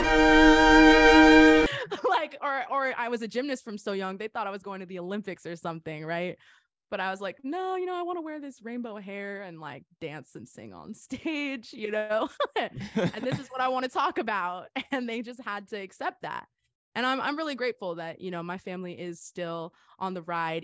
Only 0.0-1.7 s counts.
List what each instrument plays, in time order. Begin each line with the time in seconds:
0.00 cello D#4, viola D#4, violin A#4 G5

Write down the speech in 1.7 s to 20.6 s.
Like or or i was a gymnast from so young they thought i was going to the olympics or something right? But i was like no you know i want to wear this rainbow hair and like dance and sing on stage you know? And this is what i want to talk about. And they just had to accept that and I'm I'm really grateful that you know my family is still on the ride